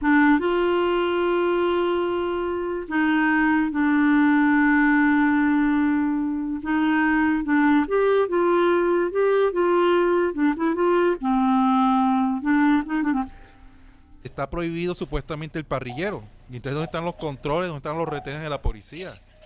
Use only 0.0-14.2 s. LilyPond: \new Staff \with { instrumentName = "clarinet" } { \time 4/4 \tempo 4 = 145 d'4 f'2.~ | f'2. dis'4~ | dis'4 d'2.~ | d'1 |
dis'2 d'4 g'4 | f'2 g'4 f'4~ | f'4 d'8 e'8 f'4 c'4~ | c'2 d'4 dis'8 d'16 c'16 | }